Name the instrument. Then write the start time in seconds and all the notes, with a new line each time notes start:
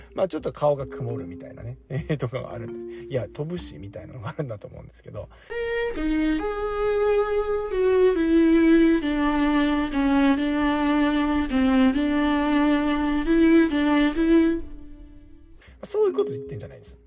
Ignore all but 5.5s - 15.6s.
viola
5.50 A#4
5.96 D#4
6.38 G#4
7.71 F#4
8.15 E4
9.02 D4
9.92 C#4
10.37 D4
11.50 C4
11.93 D4
13.26 E4
13.70 D4
14.15 E4